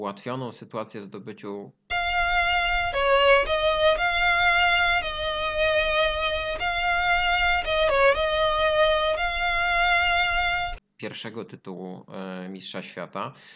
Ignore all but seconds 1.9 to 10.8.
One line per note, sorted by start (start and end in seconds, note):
1.90 2.93 F5
2.93 3.45 C#5
3.46 3.97 D#5
3.97 5.02 F5
5.02 6.58 D#5
6.59 7.64 F5
7.65 7.89 D#5
7.89 8.15 C#5
8.15 9.17 D#5
9.17 10.73 F5